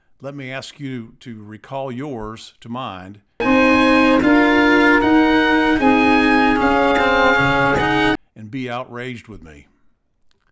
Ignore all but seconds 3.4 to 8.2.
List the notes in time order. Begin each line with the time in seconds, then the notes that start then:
3.40 C4 D#4 C5 G#5
4.22 D4 F4 A#4 F5
5.00 D#4 F#5
5.77 C4 G#4 G#5
6.56 C#4 F5
6.98 C4
7.34 C#3 C#4
7.77 D#4 F#5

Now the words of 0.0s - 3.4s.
let me ask you to recall yours to mind